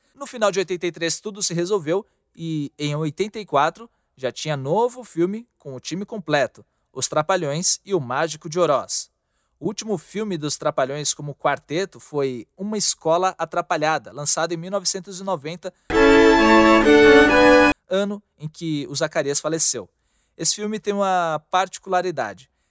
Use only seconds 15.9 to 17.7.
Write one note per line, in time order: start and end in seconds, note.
15.90 16.38 C#4
15.90 16.82 E4
15.90 16.38 A4
15.90 16.84 A5
16.38 16.84 A3
16.38 16.83 C#5
16.83 17.04 D4
16.83 17.72 D4
16.83 17.28 A4
16.83 17.28 F#5
17.04 17.27 C#4
17.28 17.72 B3
17.28 17.72 B4
17.28 17.72 G#5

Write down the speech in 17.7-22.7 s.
ano em que o Zacarias faleceu. Esse filme tem uma particularidade.